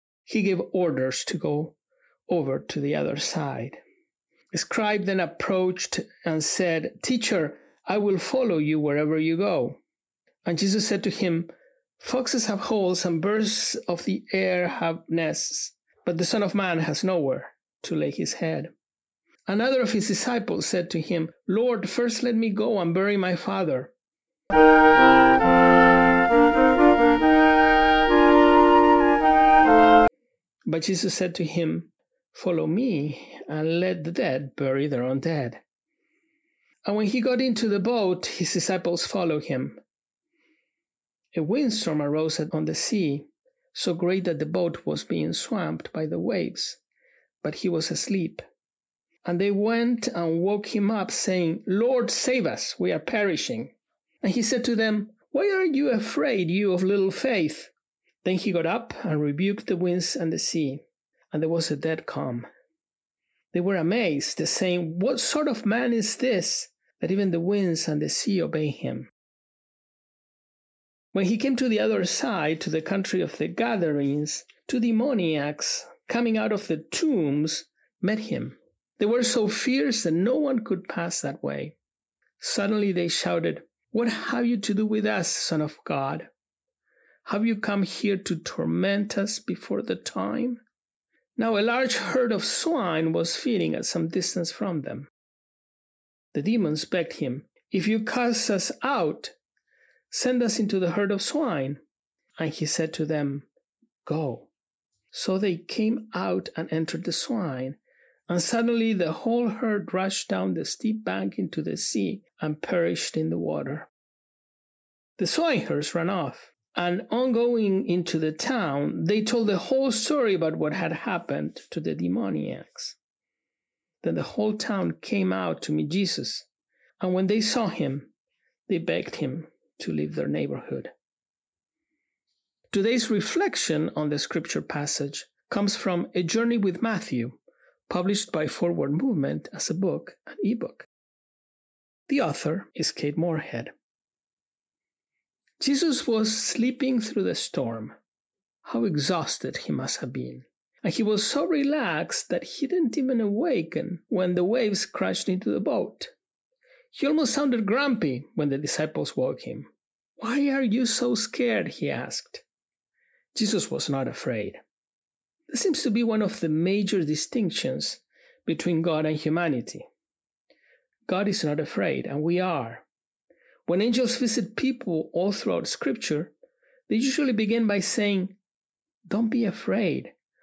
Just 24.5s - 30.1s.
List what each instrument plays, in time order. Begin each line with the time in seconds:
24.50 bassoon D#3, clarinet D#4, oboe A#4, flute G5
24.94 bassoon C3, clarinet E4
25.38 bassoon F3, clarinet C4, oboe A4, flute F5
26.28 bassoon A#3, clarinet D4, oboe A#4
26.51 bassoon C4, clarinet D#4
26.74 bassoon D4, clarinet F4
26.96 bassoon A#3, clarinet D4
27.18 clarinet D#4, bassoon D#4, flute G5
28.06 bassoon D4, clarinet F4, flute G#5
28.33 flute A#5
28.99 flute G#5
29.19 bassoon D#4, clarinet D#4, flute G5
29.63 bassoon A3, oboe C5, flute F5